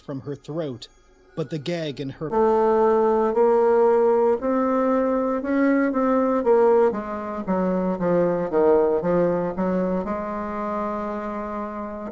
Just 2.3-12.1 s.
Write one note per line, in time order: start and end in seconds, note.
2.30 3.33 A3
3.33 4.37 A#3
4.40 5.42 C4
5.42 5.92 C#4
5.92 6.43 C4
6.43 6.91 A#3
6.91 7.43 G#3
7.46 7.98 F#3
7.98 8.50 F3
8.50 9.01 D#3
9.01 9.53 F3
9.56 10.04 F#3
10.04 12.11 G#3